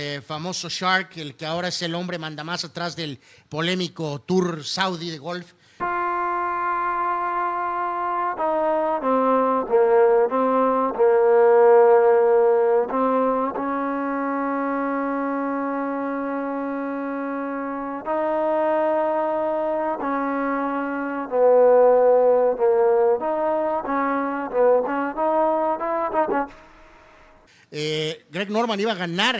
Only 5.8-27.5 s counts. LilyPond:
\new Staff \with { instrumentName = "trombone" } { \time 4/4 \tempo 4 = 93 f'1 | dis'4 c'4 ais4 c'4 | ais2. c'4 | cis'1~ |
cis'2. dis'4~ | dis'2 cis'2 | b2 ais4 dis'4 | cis'4 b8 cis'8 dis'4 e'8 dis'16 cis'16 | }